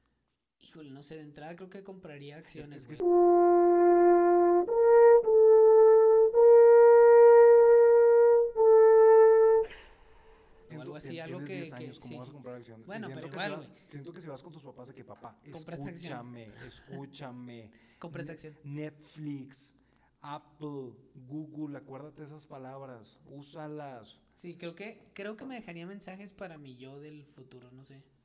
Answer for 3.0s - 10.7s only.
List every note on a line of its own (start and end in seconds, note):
3.00 4.67 F4
4.68 5.23 A#4
5.23 6.33 A4
6.33 8.55 A#4
8.55 9.66 A4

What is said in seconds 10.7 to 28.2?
siento algo así, algo que, 10 que- años, ¿cómo sí. vas a comprar acciones? Bueno, siento pero igual, güey. Siento que si vas con tus papás de que papá, escúchame, escúchame. Compra esta Ne- acción. Netflix, Apple, Google, acuérdate esas palabras, úsalas. Sí, creo que, creo que me dejaría mensajes para mi yo del futuro, no sé.